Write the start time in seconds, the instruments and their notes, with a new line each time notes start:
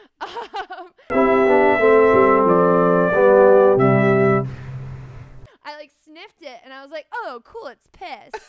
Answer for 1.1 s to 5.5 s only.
1.10 tuba C4, trombone E4, horn G4, trumpet E5
1.47 tuba B3, trombone D4
1.78 tuba A3, trombone C4, horn A4
2.13 tuba G3
2.44 tuba F3, trumpet D5
3.12 tuba G3, trombone B3, horn G4
3.76 tuba C3, trombone G3, trumpet E5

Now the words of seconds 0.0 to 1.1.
um,